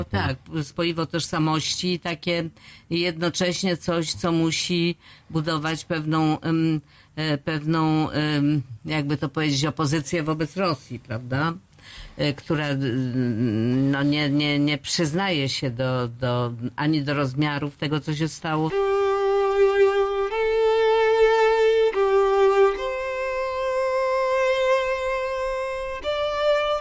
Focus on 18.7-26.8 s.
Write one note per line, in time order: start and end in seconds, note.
18.70 20.30 G4
20.30 21.92 A4
21.94 22.75 G4
22.77 26.01 C5
26.03 26.81 D5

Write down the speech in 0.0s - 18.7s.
tak, spoiwo tożsamości i takie jednocześnie coś, co musi budować pewną, e, pewną, em, jakby to powiedzieć, opozycję wobec Rosji, prawda? E, która no, nie, nie, nie przyznaje się do, do, ani do rozmiarów tego, co się stało